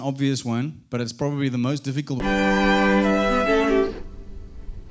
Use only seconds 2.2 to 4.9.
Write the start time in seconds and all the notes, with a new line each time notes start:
2.20 G3 D4 B4 G5
3.03 E5
3.29 B3
3.45 A3 C#4 A4
3.69 G4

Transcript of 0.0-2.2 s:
obvious one, but it's probably the most difficult